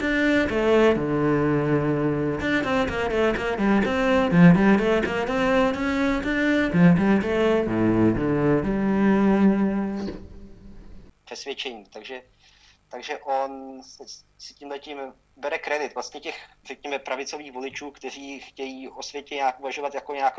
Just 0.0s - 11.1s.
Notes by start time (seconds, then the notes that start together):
0.00 D4
0.49 A3
0.95 D3
2.40 D4
2.64 C4
2.88 A#3
3.10 A3
3.36 A#3
3.58 G3
3.85 C4
4.30 F3
4.55 G3
4.78 A3
5.05 A#3
5.26 C4
5.74 C#4
6.23 D4
6.72 F3
6.97 G3
7.22 A3
7.67 A2
8.16 D3
8.63 G3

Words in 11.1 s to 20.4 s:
přesvědčení. Takže takže on si tím letím bere kredit vlastně těch, řekněme, pravicových voličů, kteří chtějí o světě nějak uvažovat jako nějak